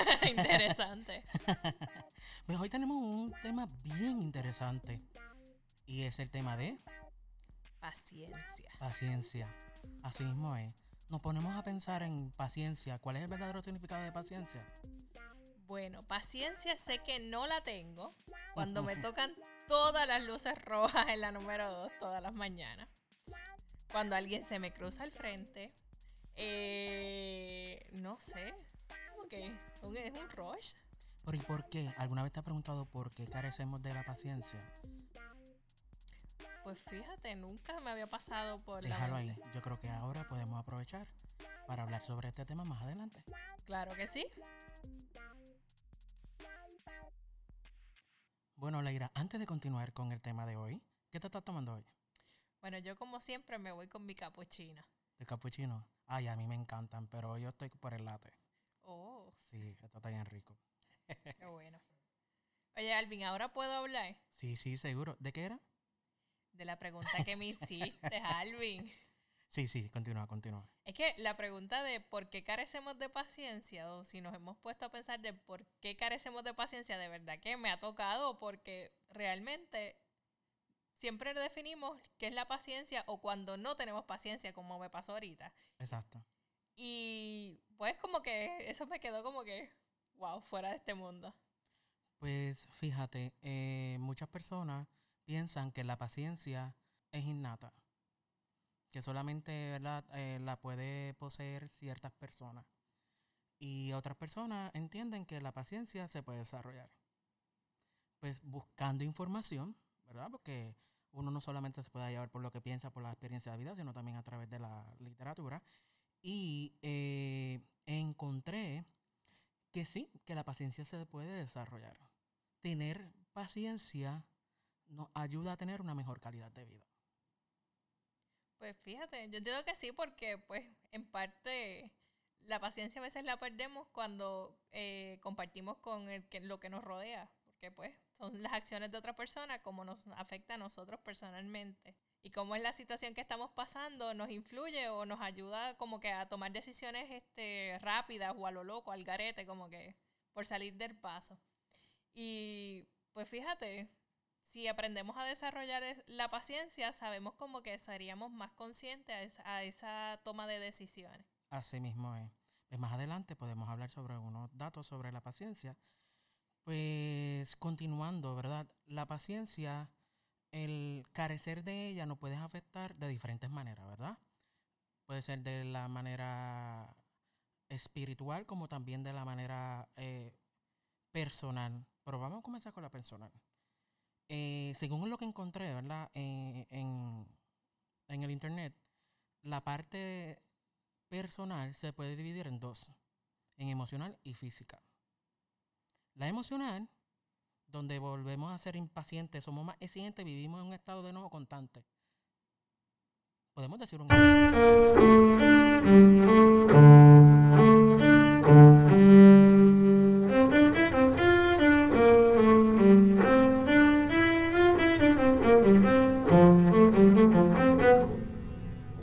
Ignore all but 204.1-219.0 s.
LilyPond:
\new Staff \with { instrumentName = "double bass" } { \time 4/4 \tempo 4 = 138 d'4 ais4 a4 d'4 | g4 a4 d2 | a4 d'4 d4 g4~ | g2~ g16 c'8 d'8 e'8 c'16~ |
c'16 f'4 d'8. ais4 a4 | g4 c'4 d'4 e'4 | f'8 e'8 d'8 c'8 ais8 g8 c'4 | f4 a8 g8 a8 f8 c'8 b8 | }